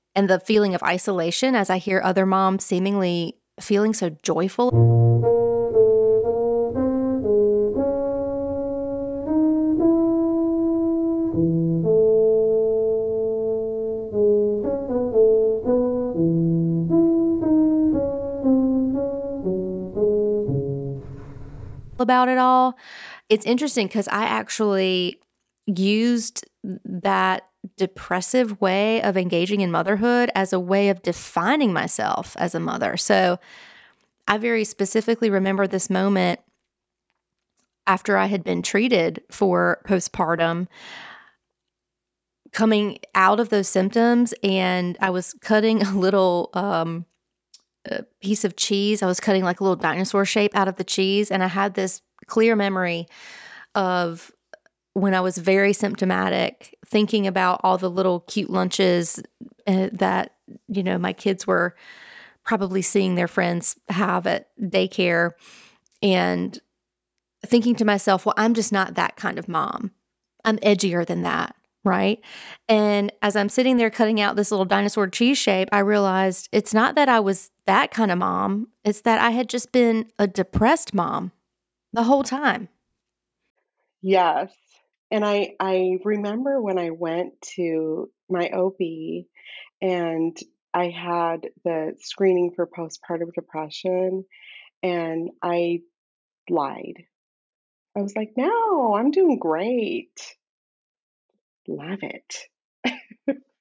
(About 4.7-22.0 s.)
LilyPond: \new Staff \with { instrumentName = "tuba" } { \time 4/4 \tempo 4 = 118 ais,4 ais4 a4 ais4 | c'4 gis4 cis'2~ | cis'4 dis'4 e'2~ | e'4 e4 a2~ |
a2~ a8 gis4 cis'8 | b8 a4 b4 e4. | e'4 dis'4 cis'4 c'4 | cis'4 fis4 gis4 cis4 | }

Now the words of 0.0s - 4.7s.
and the feeling of isolation as I hear other moms seemingly feeling so joyful